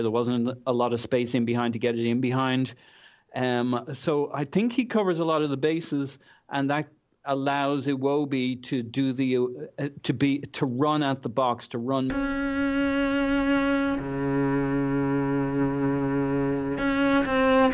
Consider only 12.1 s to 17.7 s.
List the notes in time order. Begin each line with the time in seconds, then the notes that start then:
12.10 C#4
13.98 C#3
16.77 C#4
17.25 C4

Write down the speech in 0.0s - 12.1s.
There wasn't a lot of space in behind to get it in behind. Um, so I think he covers a lot of the bases, and that allows Iwobi to do the uh, to be to run at the box, to run